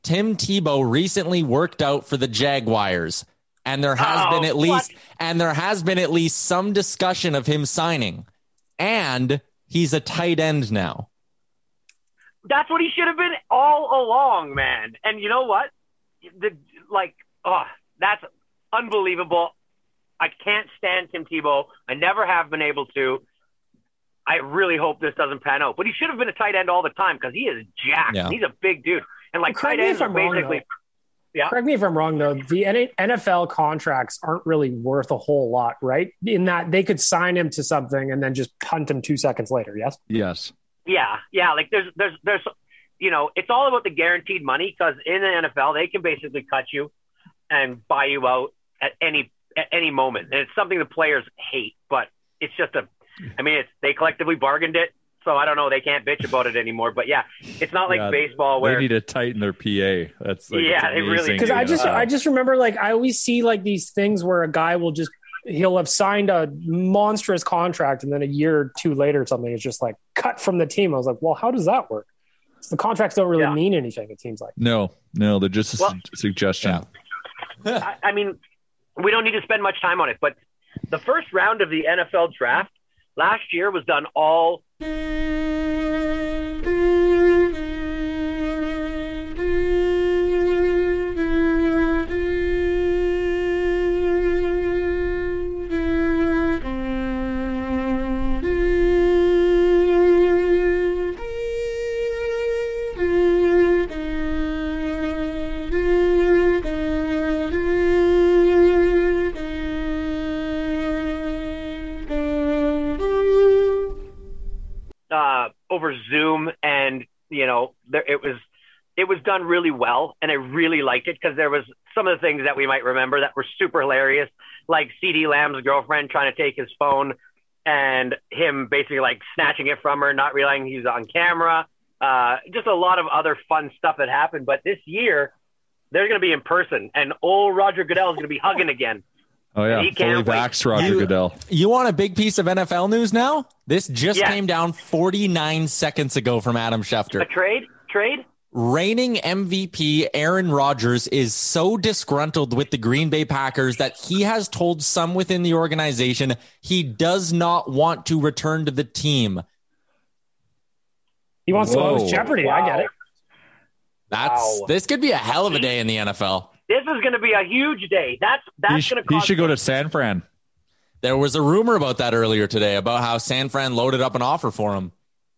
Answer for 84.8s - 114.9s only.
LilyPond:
\new Staff \with { instrumentName = "viola" } { \time 4/4 \tempo 4 = 66 dis'2 f'4 dis'4~ | dis'4 f'2 e'4 | f'1 | e'4 c'2 f'4~ |
f'2 ais'2 | f'4 dis'2 f'4 | dis'4 f'2 dis'4~ | dis'2 d'4 g'4 | }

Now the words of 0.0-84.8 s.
Tim Tebow recently worked out for the Jaguars. And there has Oh, been at what? least and there has been at least some discussion of him signing. And he's a tight end now. That's what he should have been all along, man. And you know what? The like, oh, that's unbelievable. I can't stand Tim Tebow. I never have been able to. I really hope this doesn't pan out. But he should have been a tight end all the time because he is jacked. Yeah. He's a big dude. And like Correct tight ends are I'm wrong, basically Yeah. Correct me if I'm wrong, though. The NFL contracts aren't really worth a whole lot, right? In that they could sign him to something and then just punt him two seconds later. Yes. Yes. Yeah, yeah. Like there's, there's, there's, you know, it's all about the guaranteed money because in the NFL they can basically cut you and buy you out at any at any moment, and it's something the players hate. But it's just a, I mean, it's they collectively bargained it, so I don't know. They can't bitch about it anymore. But yeah, it's not like Yeah, baseball where They need to tighten their PA. That's like, Yeah, it's they really Because you I know? just I just remember like I always see like these things where a guy will just he'll have signed a monstrous contract and then a year or two later or something is just like cut from the team. I was like, well, how does that work? So the contracts don't really Yeah. mean anything. It seems like. no, no, they're just a Well- su- suggestion. I, I mean, we don't need to spend much time on it, but the first round of the NFL draft last year was done all